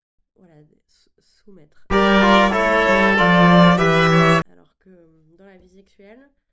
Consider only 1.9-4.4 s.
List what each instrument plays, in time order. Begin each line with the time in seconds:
1.90 cello G3, trombone G4, oboe A#4, violin D5
2.21 trombone F4
2.50 cello A3, trombone E4, oboe A4, violin C#5
2.87 cello G3
3.17 cello F3, trombone F4, violin D5
3.77 cello E3, trombone G4, oboe B4, violin E5
4.11 oboe C#5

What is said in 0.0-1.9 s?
voilà, soumettre.